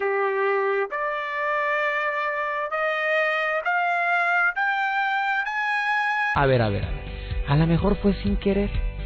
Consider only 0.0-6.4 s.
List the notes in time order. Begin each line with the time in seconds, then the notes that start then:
0.00 G4
0.90 D5
2.70 D#5
3.64 F5
4.55 G5
5.45 G#5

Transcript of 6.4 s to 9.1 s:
A ver, a ver, a ver. A lo mejor fue sin querer.